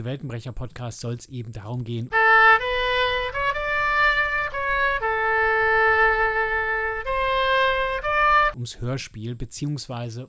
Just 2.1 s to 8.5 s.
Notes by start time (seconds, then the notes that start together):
2.12 A4
2.59 B4
3.33 C#5
3.53 D5
4.52 C#5
5.00 A4
7.05 C5
8.02 D5